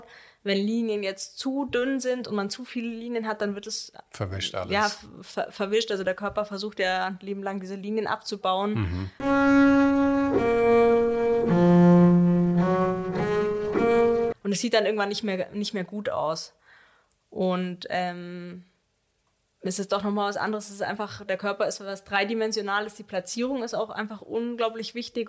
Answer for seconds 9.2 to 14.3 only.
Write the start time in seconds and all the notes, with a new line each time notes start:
9.20 C#4
10.37 A#3
11.48 F3
12.60 F#3
13.18 G#3
13.77 A#3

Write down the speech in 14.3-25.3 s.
und es sieht dann irgendwann nicht mehr nicht mehr gut aus. Und ähm, ist es doch nochmal was anderes. Es ist einfach, der Körper ist was Dreidimensionales, die Platzierung ist auch einfach unglaublich wichtig